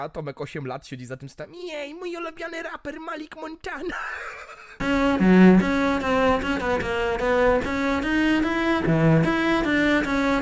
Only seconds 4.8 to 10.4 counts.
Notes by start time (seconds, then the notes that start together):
4.80 C#4
5.19 F#3
5.61 C#4
6.01 C4
6.42 C#4
6.60 B3
6.81 A#3
7.19 B3
7.64 C#4
8.02 D#4
8.43 E4
8.86 E3
9.24 E4
9.64 D4
10.04 C#4